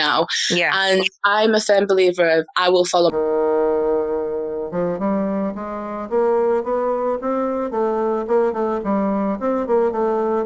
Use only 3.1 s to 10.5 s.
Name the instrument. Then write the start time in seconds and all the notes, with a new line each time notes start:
bassoon
3.10 D#3
4.71 F3
4.98 G3
5.54 G#3
6.09 A#3
6.63 B3
7.21 C4
7.70 A3
8.27 A#3
8.52 A3
8.84 G3
9.39 C4
9.66 A#3
9.91 A3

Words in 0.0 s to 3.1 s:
now? Yeah. And I'm a firm believer of I will follow